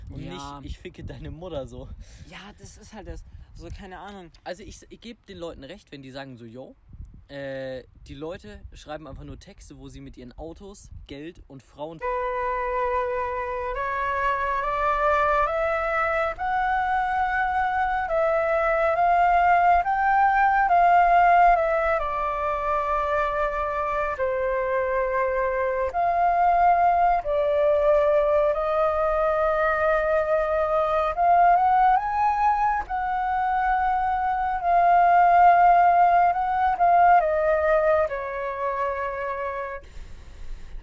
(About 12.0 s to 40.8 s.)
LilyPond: \new Staff \with { instrumentName = "flute" } { \time 4/4 \tempo 4 = 69 b'2 cis''4 d''4 | e''4 fis''2 e''4 | f''4 g''4 f''4 e''8 d''8~ | d''2 c''2 |
f''4. d''4. dis''4~ | dis''2 f''8 fis''8 gis''4 | fis''2 f''2 | fis''8 f''8 dis''4 cis''2 | }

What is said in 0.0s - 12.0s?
Und Ja. nicht, ich ficke deine Mutter so. Ja, das ist halt das. So, keine Ahnung. Also ich, ich gebe den Leuten recht, wenn die sagen so, yo, äh, die Leute schreiben einfach nur Texte, wo sie mit ihren Autos, Geld und Frauen